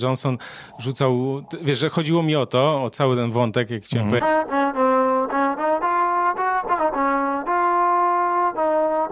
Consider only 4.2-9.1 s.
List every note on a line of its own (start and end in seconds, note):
4.20 4.46 D#4
4.49 4.74 C#4
4.74 5.29 C4
5.30 5.57 C#4
5.57 5.81 D#4
5.81 6.36 F4
6.37 6.64 F#4
6.68 6.78 F4
6.78 6.92 D#4
6.93 7.46 C#4
7.46 8.55 F4
8.55 9.09 D#4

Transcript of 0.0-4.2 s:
Johnson rzucał, wiesz, że chodziło mi o to, o cały ten wątek, jak chciałem mm.